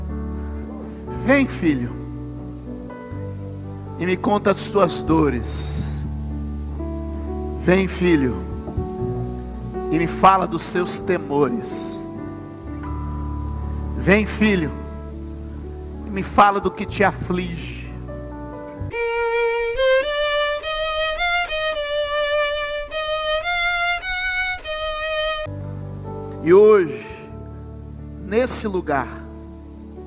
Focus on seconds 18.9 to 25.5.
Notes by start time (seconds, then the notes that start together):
18.91 A#4
19.75 C5
20.02 D5
20.62 D#5
21.17 F5
21.48 D#5
21.74 D5
22.91 D#5
23.42 F5
24.01 F#5
24.64 D#5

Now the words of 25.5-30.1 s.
E hoje, nesse lugar,